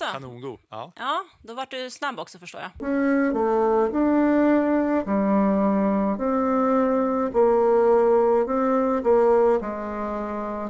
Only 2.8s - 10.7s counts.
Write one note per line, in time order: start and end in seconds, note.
2.80 3.32 C#4
3.32 3.89 A3
3.92 5.05 D4
5.05 6.17 G3
6.17 7.30 C4
7.33 8.46 A#3
8.46 9.02 C4
9.03 9.59 A#3
9.61 10.69 G#3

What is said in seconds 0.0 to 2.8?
Kanongod. Ja. Ja, då vart du snabb också förstår jag.